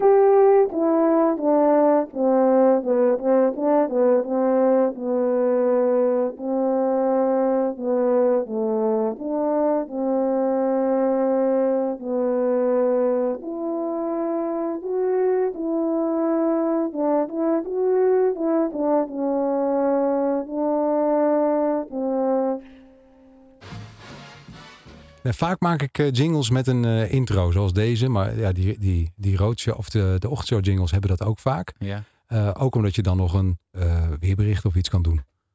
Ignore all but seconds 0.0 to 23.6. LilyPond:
\new Staff \with { instrumentName = "horn" } { \time 4/4 \tempo 4 = 85 g'4 e'4 d'4 c'4 | b8 c'8 d'8 b8 c'4 b4~ | b4 c'2 b4 | a4 d'4 c'2~ |
c'4 b2 e'4~ | e'4 fis'4 e'2 | d'8 e'8 fis'4 e'8 d'8 cis'4~ | cis'4 d'2 c'4 | }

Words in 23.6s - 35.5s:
Vaak maak ik eh, jingles met een intro, zoals deze. Maar ja, die, die, die roadshow of de, de ochtendshow jingles hebben dat ook vaak. Ja. Ook omdat je dan nog een weerbericht of iets kan doen.